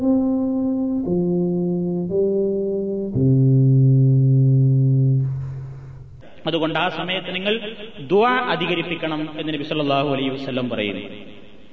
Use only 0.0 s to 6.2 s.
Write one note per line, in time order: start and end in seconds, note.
0.00 1.03 C4
1.05 2.09 F3
2.09 3.13 G3
3.14 5.21 C3